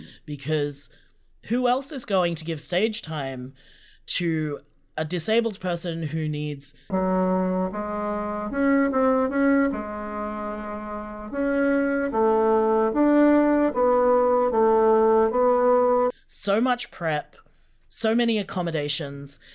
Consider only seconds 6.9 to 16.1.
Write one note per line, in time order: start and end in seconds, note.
6.90 7.70 F#3
7.71 8.50 G#3
8.50 8.90 C#4
8.91 9.29 C4
9.29 9.69 C#4
9.71 11.31 G#3
11.31 12.11 C#4
12.11 12.91 A3
12.93 13.73 D4
13.73 14.51 B3
14.51 15.30 A3
15.30 16.10 B3